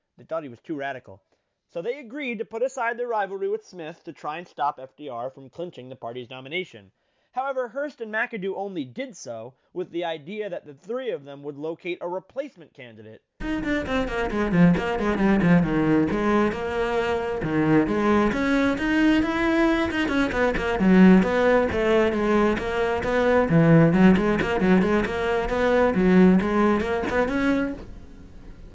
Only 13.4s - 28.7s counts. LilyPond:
\new Staff \with { instrumentName = "cello" } { \time 4/4 \tempo 4 = 134 dis'8 d'8 c'8 ais8 gis8 f8 ais8 gis8 | g8 f8 dis4 gis4 ais4~ | ais4 dis4 gis4 cis'4 | dis'4 e'4. dis'8 cis'8 b8 |
ais8 fis4 b4 a4 gis8~ | gis8 ais4 b4 e4 fis8 | gis8 ais8 fis8 gis8 ais4 b4 | fis4 gis4 ais8 b8 cis'4 | }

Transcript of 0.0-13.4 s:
They thought he was too radical. So they agreed to put aside their rivalry with Smith to try and stop FDR from clinching the party's nomination. However, Hearst and McAdoo only did so with the idea that the three of them would locate a replacement candidate.